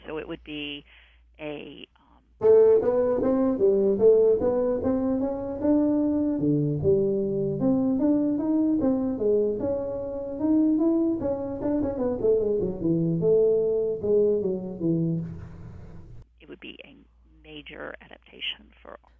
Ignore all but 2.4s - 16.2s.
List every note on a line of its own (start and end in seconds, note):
2.41 2.81 A3
2.81 3.21 B3
3.22 3.58 C4
3.58 3.98 G3
3.98 4.38 A3
4.40 4.80 B3
4.83 5.20 C4
5.20 5.60 C#4
5.61 6.39 D4
6.39 6.79 D3
6.83 7.60 G3
7.60 7.99 C4
7.99 8.38 D4
8.38 8.78 D#4
8.81 9.18 C4
9.18 9.58 G#3
9.59 10.39 C#4
10.39 10.78 D#4
10.78 11.18 E4
11.20 11.60 C#4
11.61 11.81 D4
11.82 11.98 C#4
11.98 12.18 B3
12.21 12.39 A3
12.39 12.59 G#3
12.60 12.80 F#3
12.81 13.20 E3
13.20 14.00 A3
14.01 14.41 G#3
14.41 14.80 F#3
14.80 15.20 E3